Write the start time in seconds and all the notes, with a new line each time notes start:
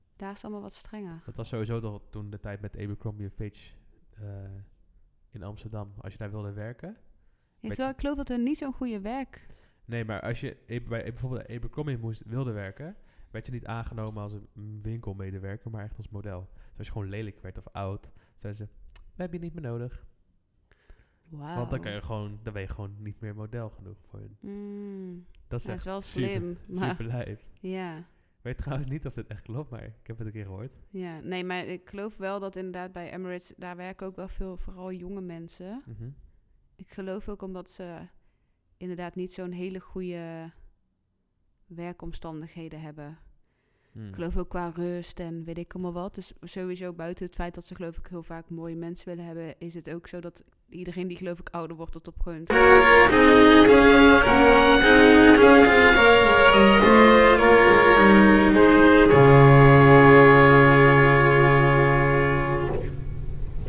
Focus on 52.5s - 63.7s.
52.50 A#3 F#4 A#4 C#5
52.79 F4
53.08 C4 D#4 G#4 D#5
53.67 C#4 F5
54.22 A#3 A#4 F#5
54.82 C4 D#4 G#4
55.36 C#4 F5
55.65 C4 F4
55.94 A#3 A#4 C#5
56.25 G#3
56.52 G3 D#5
56.81 A3 F4 C5
57.37 A#3 A#4 C#5
57.69 G#3
57.95 G3 D#4
58.52 G#3 G#4 C5
59.08 C#3 F4 C#5